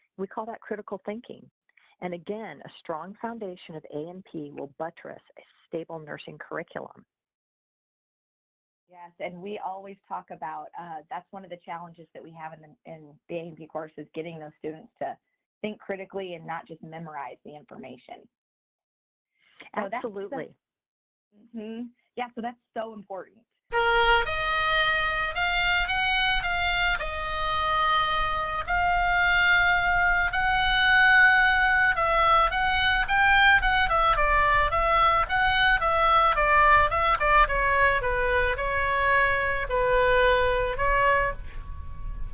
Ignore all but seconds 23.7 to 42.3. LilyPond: \new Staff \with { instrumentName = "oboe" } { \time 4/4 \tempo 4 = 109 ais'4 dis''2 f''4 | fis''4 f''4 dis''2~ | dis''4 f''2. | fis''2. e''4 |
fis''4 g''4 fis''8 e''8 d''4 | e''4 fis''4 e''4 d''4 | e''8 d''8 cis''4 b'4 cis''4~ | cis''4 b'2 cis''4 | }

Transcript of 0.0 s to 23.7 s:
We call that critical thinking. And again, a strong foundation of A&P will buttress a stable nursing curriculum. Yes, and we always talk about uh, that's one of the challenges that we have in the in the A&P course is getting those students to think critically and not just memorize the information. So Absolutely. hmm Yeah, so that's so important.